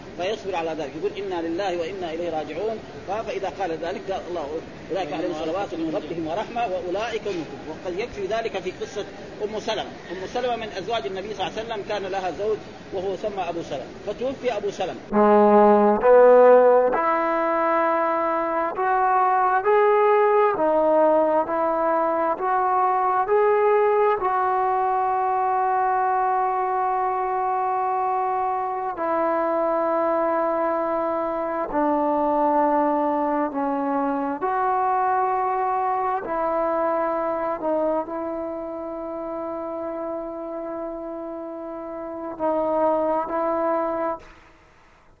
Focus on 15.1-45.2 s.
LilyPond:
\new Staff \with { instrumentName = "trombone" } { \time 4/4 \tempo 4 = 66 gis4 b4 e'2 | fis'4 gis'4 dis'4 e'4 | fis'4 gis'4 fis'2~ | fis'2.~ fis'16 e'8.~ |
e'2~ e'16 d'4.~ d'16~ | d'16 cis'4 fis'2 e'8.~ | e'8. dis'8 e'2~ e'8.~ | e'2 dis'4 e'4 | }